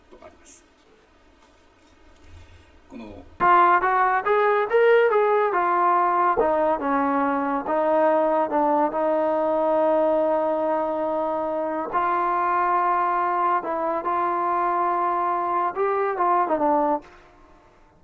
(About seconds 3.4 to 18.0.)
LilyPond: \new Staff \with { instrumentName = "trombone" } { \time 4/4 \tempo 4 = 141 f'4 fis'4 gis'4 ais'4 | gis'4 f'2 dis'4 | cis'2 dis'2 | d'4 dis'2.~ |
dis'1 | f'1 | e'4 f'2.~ | f'4 g'4 f'8. dis'16 d'4 | }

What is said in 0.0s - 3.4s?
あります。この